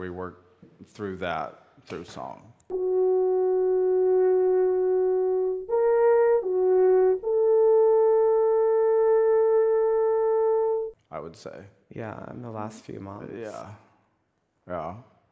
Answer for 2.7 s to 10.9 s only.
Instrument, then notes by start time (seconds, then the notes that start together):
horn
2.70 F#4
5.68 A#4
6.42 F#4
7.22 A4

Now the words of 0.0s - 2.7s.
We worked through that through song.